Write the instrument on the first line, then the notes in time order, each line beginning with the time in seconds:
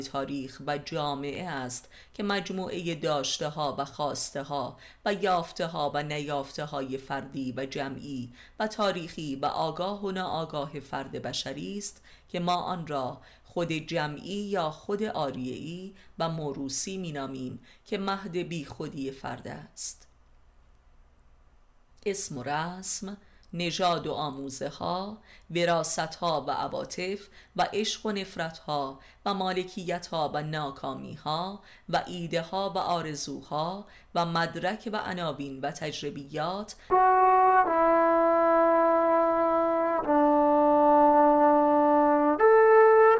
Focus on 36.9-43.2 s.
trombone
36.90 F#4
37.66 E4
40.03 D4
42.38 A4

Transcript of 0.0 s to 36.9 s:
تاریخ و جامعه است که مجموعه داشته ها و خواسته ها و یافته ها و نیافته های فردی و جمعی و تاریخی و آگاه و ناآگاه فرد بشری است که ما آن را خود جمعی یا خود آریعی و موروسی مینامیم که مهد بی خودی فرد است. اسم و رسم نژاد و آموزه ها وراست ها و عواطف و عشق و نفرت ها و مالکیت ها و ناکامی ها و ایده ها و آرزوها و مدرک و عناوین و تجربیات